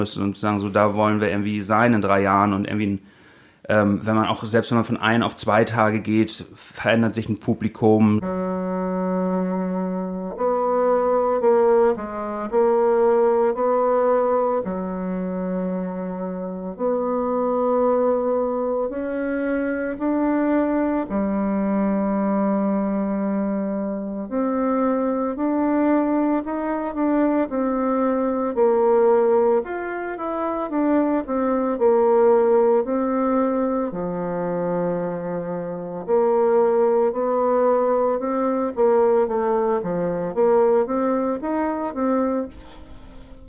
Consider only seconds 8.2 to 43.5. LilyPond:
\new Staff \with { instrumentName = "bassoon" } { \time 4/4 \tempo 4 = 56 fis2 b4 ais8 gis8 | ais4 b4 fis2 | b2 cis'4 d'4 | g2. c'4 |
d'4 dis'8 d'8 c'4 ais4 | f'8 e'8 d'8 c'8 ais4 c'4 | f2 ais4 b4 | c'8 ais8 a8 f8 ais8 c'8 dis'8 c'8 | }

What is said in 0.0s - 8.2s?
müssen und sagen, so da wollen wir irgendwie sein in drei Jahren und irgendwie, ähm, wenn man auch, selbst wenn man von ein auf zwei Tage geht, verändert sich ein Publikum